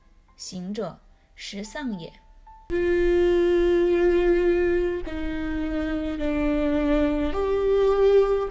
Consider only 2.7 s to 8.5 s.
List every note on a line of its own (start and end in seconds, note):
2.70 5.01 F4
5.06 6.18 D#4
6.18 7.33 D4
7.33 8.48 G4